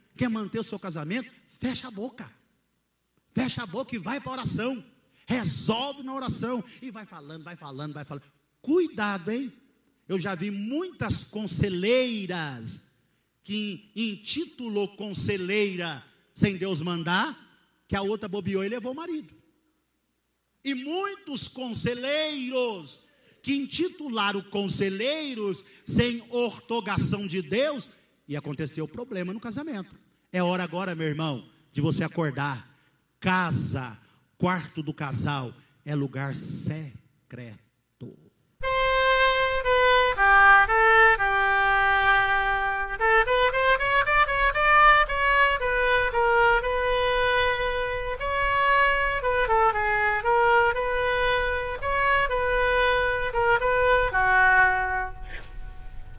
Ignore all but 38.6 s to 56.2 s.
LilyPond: \new Staff \with { instrumentName = "oboe" } { \time 4/4 \tempo 4 = 116 c''2 b'4 g'4 | a'4 g'2.~ | g'8 a'8 b'8 c''8 cis''8 d''8 cis''8 d''8~ | d''8 cis''4 b'4 ais'4 b'8~ |
b'2~ b'8 cis''4.~ | cis''8 b'8 a'8 gis'4 ais'4 b'8~ | b'4. cis''4 b'4.~ | b'8 ais'8 b'4 fis'2 | }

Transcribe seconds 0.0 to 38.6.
Quer manter o seu casamento? Fecha a boca. Fecha a boca e vai para a oração. Resolve na oração. E vai falando, vai falando, vai falando. Cuidado, hein? Eu já vi muitas conselheiras que intitulou conselheira sem Deus mandar, que a outra bobeou e levou o marido. E muitos conselheiros que intitularam conselheiros sem ortogação de Deus, e aconteceu o problema no casamento. É hora agora, meu irmão, de você acordar. Casa, quarto do casal, é lugar secreto.